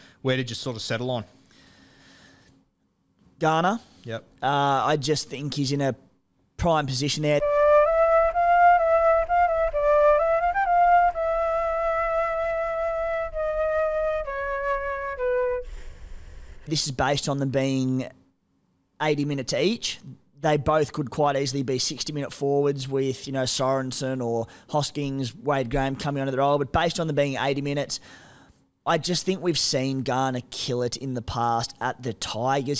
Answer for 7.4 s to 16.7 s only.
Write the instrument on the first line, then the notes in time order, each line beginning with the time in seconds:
flute
7.40 D5
7.85 E5
8.33 F5
8.78 E5
9.28 F5
9.47 E5
9.73 D5
10.18 E5
10.40 F5
10.53 G5
10.65 F5
11.13 E5
13.31 D#5
14.24 C#5
15.17 B4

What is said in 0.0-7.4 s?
Where did you sort of settle on? Garner. Yep. Uh, I just think he's in a prime position there.